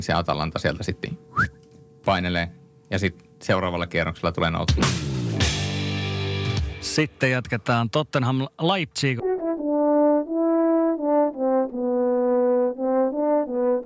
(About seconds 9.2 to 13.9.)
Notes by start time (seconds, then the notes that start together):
9.20 F#4
9.39 E4
9.57 D4
10.26 E4
10.97 D4
11.33 C4
11.71 B3
12.76 C4
13.11 D4
13.46 B3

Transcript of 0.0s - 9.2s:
niin se Atalanta sieltä sitten painelee ja sitten seuraavalla kierroksella tulee nousu. Sitten jatketaan. Tottenham Leipzig